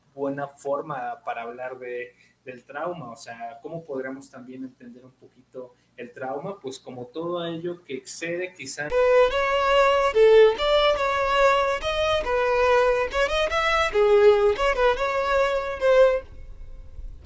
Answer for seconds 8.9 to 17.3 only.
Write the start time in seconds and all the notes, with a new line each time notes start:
8.90 B4
9.30 C#5
10.13 A4
10.58 D5
10.97 C#5
11.81 D#5
12.24 B4
13.11 C#5
13.28 D#5
13.49 E5
13.92 G#4
14.56 C#5
14.75 B4
14.96 C#5
15.80 C5